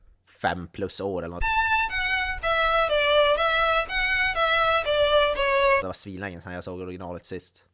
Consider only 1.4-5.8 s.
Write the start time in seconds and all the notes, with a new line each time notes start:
1.41 A5
1.89 F#5
2.43 E5
2.89 D5
3.36 E5
3.88 F#5
4.34 E5
4.85 D5
5.36 C#5